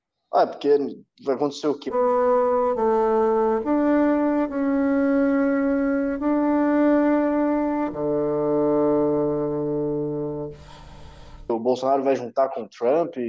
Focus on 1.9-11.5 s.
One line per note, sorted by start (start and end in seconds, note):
1.90 2.75 B3
2.75 3.61 A3
3.64 4.49 D4
4.49 6.19 C#4
6.19 7.91 D4
7.92 10.49 D3